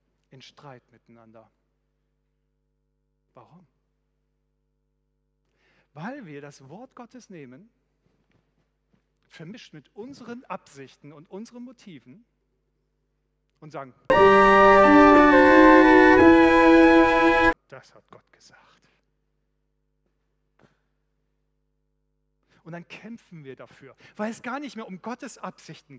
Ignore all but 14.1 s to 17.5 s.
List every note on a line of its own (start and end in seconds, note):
14.10 14.84 G3
14.10 15.14 G4
14.10 15.32 D5
14.10 14.78 A#5
14.82 15.48 D4
14.82 16.16 A5
15.18 16.20 F#4
15.32 15.83 C5
15.48 16.16 D#4
15.83 17.53 B4
16.16 17.53 E4
16.16 17.53 G#5